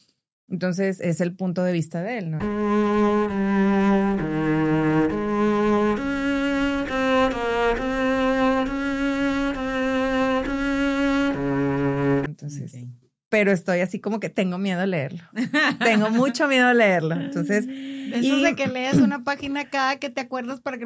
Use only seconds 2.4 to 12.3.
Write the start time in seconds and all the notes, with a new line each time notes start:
2.40 G#3
3.29 G3
4.20 D#3
5.10 G#3
5.97 C#4
6.89 C4
7.31 A#3
7.77 C4
8.66 C#4
9.54 C4
10.46 C#4
11.34 C#3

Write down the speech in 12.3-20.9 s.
Entonces. Pero estoy así como que tengo miedo a leerlo. tengo mucho miedo a leerlo. Entonces, De esos Y- de que lees una página cada que te acuerdas para que